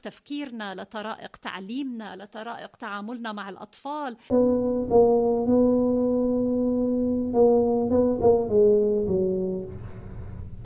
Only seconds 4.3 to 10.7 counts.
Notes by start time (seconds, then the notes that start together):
4.30 B3
4.90 A#3
5.46 B3
7.33 A#3
7.90 B3
8.20 A#3
8.48 G#3
9.06 F#3